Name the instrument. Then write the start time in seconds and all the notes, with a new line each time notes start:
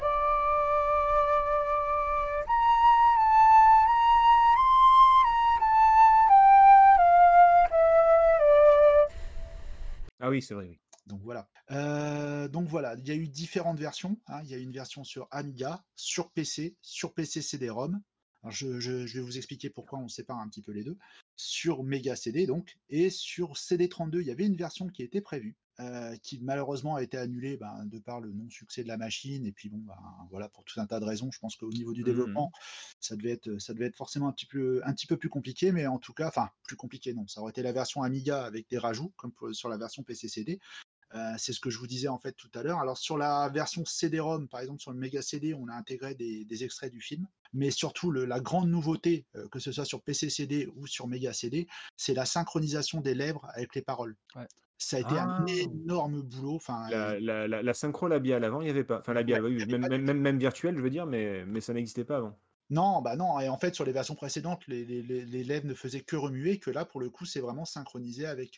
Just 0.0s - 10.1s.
flute
0.00 D5
2.46 A#5
3.16 A5
3.86 A#5
4.56 C6
5.24 A#5
5.59 A5
6.28 G5
6.97 F5
7.70 E5
8.39 D5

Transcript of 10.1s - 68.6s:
Ah oui, c'est vrai, oui. Donc voilà. donc voilà, il y a eu différentes versions. Hein. Il y a une version sur Amiga, sur PC, sur PC CD-ROM, je, vais vous expliquer pourquoi on sépare un petit peu les deux. Sur Mega CD, donc, et sur CD32, il y avait une version qui était prévue, euh, qui malheureusement a été annulée ben, de par le non-succès de la machine, et puis bon, ben, voilà, pour tout un tas de raisons. Je pense qu'au niveau du mmh développement, ça, devait être, ça devait être forcément un petit, peu, un petit peu plus compliqué, mais en tout cas, enfin, plus compliqué, non. Ça aurait été la version Amiga avec des rajouts, comme sur la version PC-CD. Euh, c'est ce que je vous disais en fait tout à l'heure. Alors sur la version CD-ROM, par exemple sur le Mega CD, on a intégré des, extraits du film. Mais surtout, la grande nouveauté, euh, que ce soit sur PC CD ou sur Mega CD, c'est la synchronisation des lèvres avec les paroles. Ça a été Ah. un énorme boulot. Enfin, La, la, la, la synchro labiale avant, il n'y avait pas. Enfin, labiale, Ouais, oui, il y avait même, même, même, même virtuelle, je veux dire, mais, mais ça n'existait pas avant. Non, bah non. Et en fait, sur les versions précédentes, les, les, les, les lèvres ne faisaient que remuer. Que là, pour le coup, c'est vraiment synchronisé avec,